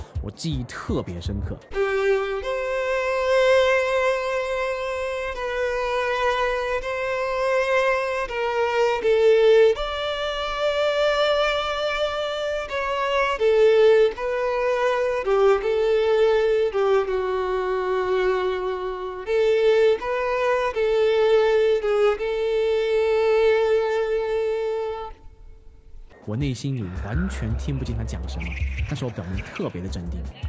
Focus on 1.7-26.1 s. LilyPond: \new Staff \with { instrumentName = "violin" } { \time 4/4 \tempo 4 = 82 g'4 c''2.~ | c''4 b'2 c''4~ | c''4 ais'4 a'4 d''4~ | d''2. cis''4 |
a'4 b'4. g'8 a'4~ | a'8 g'8 fis'2. | a'4 b'4 a'4. gis'8 | a'1 | }